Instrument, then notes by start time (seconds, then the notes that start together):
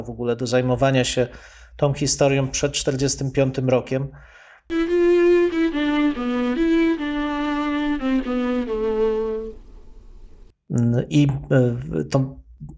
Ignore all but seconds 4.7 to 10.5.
viola
4.70 E4
4.87 F4
5.51 E4
5.72 D4
6.15 B3
6.56 E4
6.98 D4
7.99 C4
8.25 B3
8.67 A3